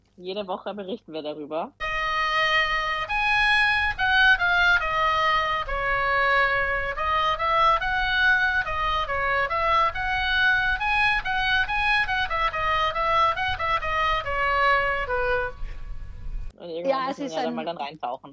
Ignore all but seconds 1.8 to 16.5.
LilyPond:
\new Staff \with { instrumentName = "oboe" } { \time 4/4 \tempo 4 = 140 dis''2. gis''4~ | gis''4 fis''4 f''4 dis''4~ | dis''4 cis''2. | dis''4 e''4 fis''2 |
dis''4 cis''4 e''4 fis''4~ | fis''4 gis''4 fis''4 gis''4 | fis''8 e''8 dis''4 e''4 fis''8 e''8 | dis''4 cis''2 b'4 | }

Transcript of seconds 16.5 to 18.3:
Und irgendwann ja, es ist wir ja ein, mal dann reintauchen.